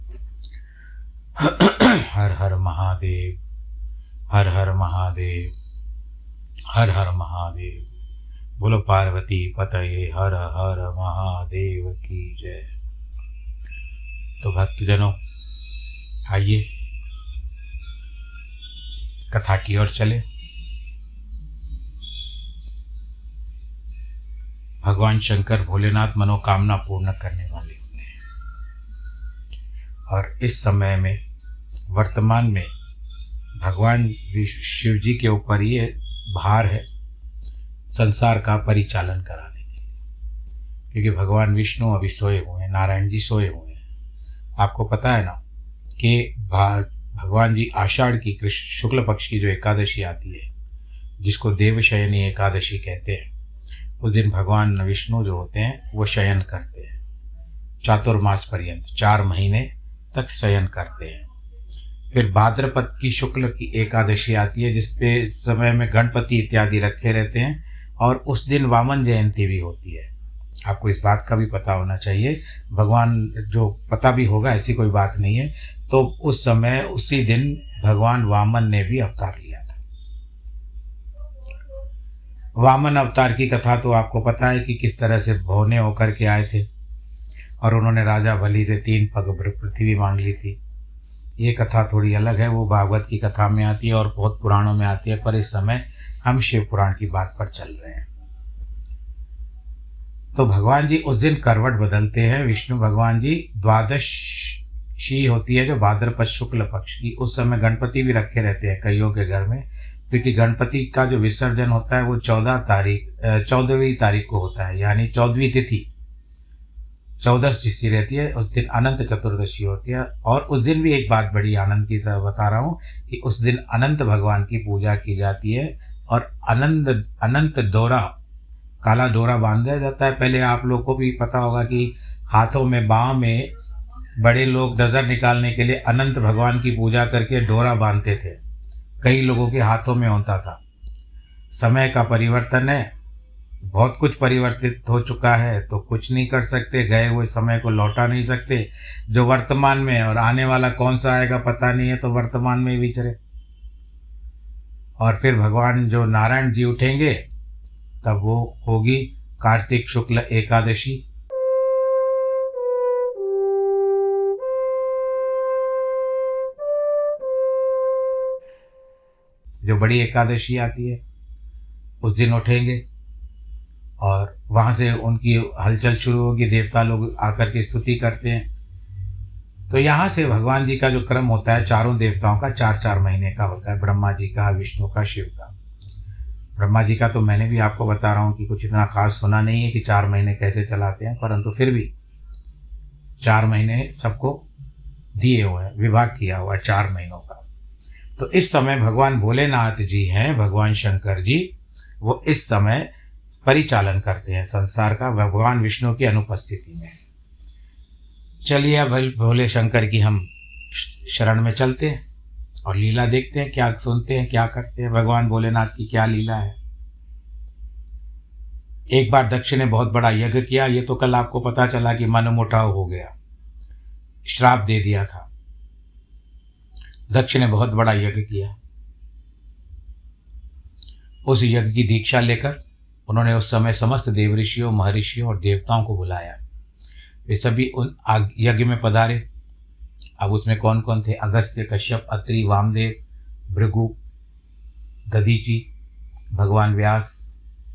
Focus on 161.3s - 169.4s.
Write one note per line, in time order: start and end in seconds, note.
161.30 162.53 C5
162.53 163.15 B4
163.15 164.38 G4
164.38 166.54 C5
166.57 167.19 D5
167.20 168.43 C5